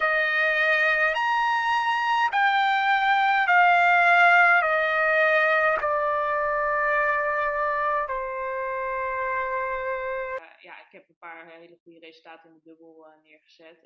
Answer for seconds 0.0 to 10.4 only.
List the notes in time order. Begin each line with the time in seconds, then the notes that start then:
0.00 D#5
1.14 A#5
2.32 G5
3.47 F5
4.62 D#5
5.81 D5
8.08 C5